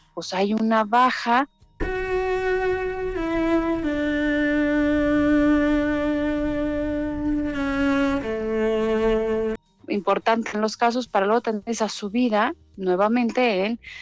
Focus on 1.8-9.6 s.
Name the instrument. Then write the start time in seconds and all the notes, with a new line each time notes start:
cello
1.82 F#4
3.15 E4
3.83 D4
7.54 C#4
8.22 A3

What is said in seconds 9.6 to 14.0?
importante en los casos para luego tener esa subida nuevamente en,